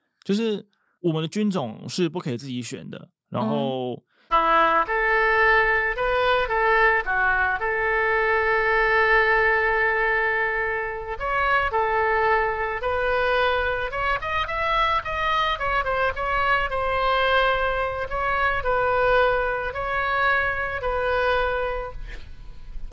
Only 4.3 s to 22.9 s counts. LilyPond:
\new Staff \with { instrumentName = "oboe" } { \time 4/4 \tempo 4 = 109 e'4 a'2 b'4 | a'4 fis'4 a'2~ | a'1~ | a'8 cis''4 a'2 b'8~ |
b'4. cis''8 dis''8 e''4 dis''8~ | dis''8 cis''8 c''8 cis''4 c''4.~ | c''4 cis''4 b'2 | cis''2 b'2 | }